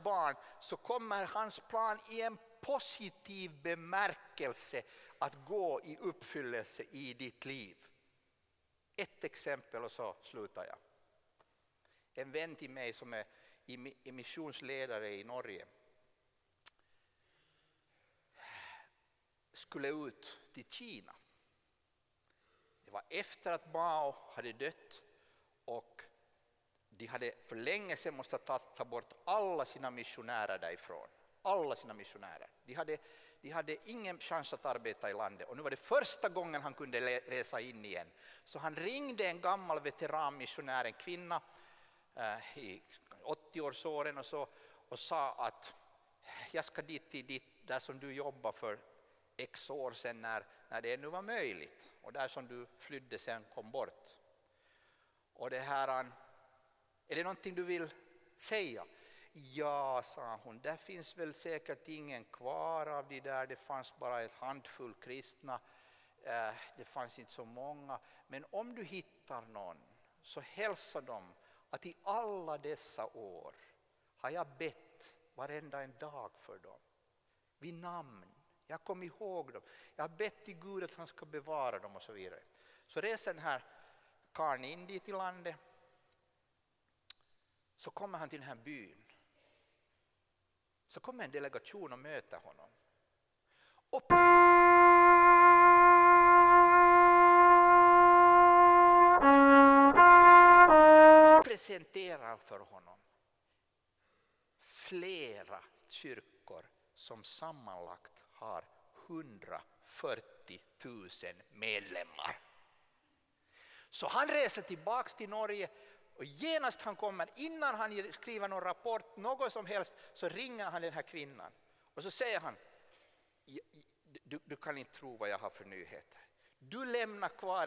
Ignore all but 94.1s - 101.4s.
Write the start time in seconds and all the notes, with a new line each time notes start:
94.10 F4
99.21 C#4
99.96 F4
100.69 D#4